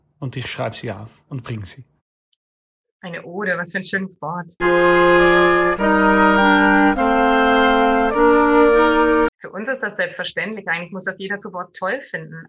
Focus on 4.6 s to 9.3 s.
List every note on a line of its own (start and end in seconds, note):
4.60 5.76 F3
4.60 5.76 F4
4.60 5.76 G#4
4.60 5.18 C5
5.18 5.77 D5
5.77 6.94 G3
5.77 6.38 D#4
5.77 6.96 A#4
5.77 6.36 D#5
6.36 6.94 D4
6.36 6.95 G5
6.94 8.14 A3
6.94 8.12 C4
6.94 8.13 C5
6.94 8.09 F5
8.09 9.28 A#3
8.09 8.71 D4
8.09 9.28 A#4
8.09 9.27 D5
8.71 9.28 D#4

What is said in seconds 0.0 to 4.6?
Und ich schreibe sie auf und bringe sie. Eine Ode, was für ein schönes Wort.